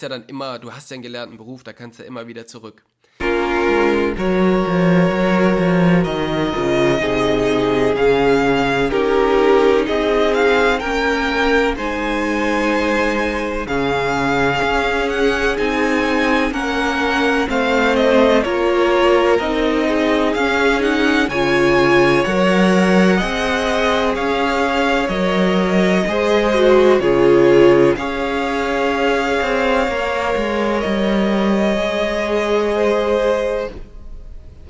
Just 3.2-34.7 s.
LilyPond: <<
  \new Staff \with { instrumentName = "violin" } { \time 4/4 \tempo 4 = 63 ais'4 cis''2 dis''4~ | dis''4 f''4 ais'4 dis''8 f''8 | g''4 gis''2 f''4~ | f''8 fis''8 gis''4 fis''4 f''8 dis''8 |
cis''4 dis''4 f''8 fis''8 gis''4 | fis''2 f''4 dis''4~ | dis''4 cis''4 f''2~ | f''4 dis''2. | }
  \new Staff \with { instrumentName = "violin" } { \time 4/4 f'4 ais'2. | gis'2 g'4 gis'4 | ais'4 c''2 gis'4~ | gis'2 ais'4 c''4 |
ais'4. gis'4. cis''4~ | cis''4 dis''4 cis''2 | c''4 gis'4 cis''2~ | cis''2. c''4 | }
  \new Staff \with { instrumentName = "viola" } { \time 4/4 cis'4 fis'2~ fis'8 f'8 | dis'4 cis'4 dis'2 | cis'4 dis'2 cis'4~ | cis'4 dis'4 cis'4 c'4 |
f'4 dis'4 cis'8 dis'8 f'4 | ais'4 gis'2 ais'4 | gis'8 fis'8 f'4 gis'2 | ais'2 gis'2 | }
  \new Staff \with { instrumentName = "cello" } { \time 4/4 ais8 gis8 fis8 f8 fis8 f8 dis8 cis8 | c4 cis4 cis'4 c'4 | ais4 gis2 cis4 | cis'4 c'4 ais4 a4 |
ais4 c'4 cis'4 cis4 | fis4 c'4 cis'4 fis4 | gis4 cis4 cis'4. c'8 | ais8 gis8 g4 gis2 | }
>>